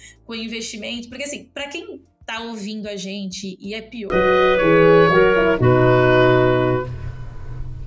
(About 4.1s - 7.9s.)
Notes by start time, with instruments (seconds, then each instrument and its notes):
4.10 tuba F#3, horn F#4, clarinet B4, oboe D#5
4.57 tuba E3, horn G#4, oboe C#5
5.09 tuba F#3, horn F#4, clarinet A#4
5.36 horn E4
5.57 tuba B2, horn D#4, clarinet F#4, oboe B4